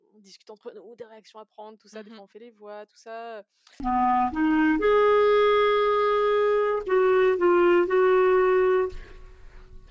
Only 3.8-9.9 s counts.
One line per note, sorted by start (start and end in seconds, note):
3.80 4.31 B3
4.31 4.79 D#4
4.79 6.82 G#4
6.86 7.37 F#4
7.37 7.87 F4
7.87 8.88 F#4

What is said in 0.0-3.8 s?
discute entre nous, des réactions à prendre, tout ça, des mmh fois on fait les voix, tout ça.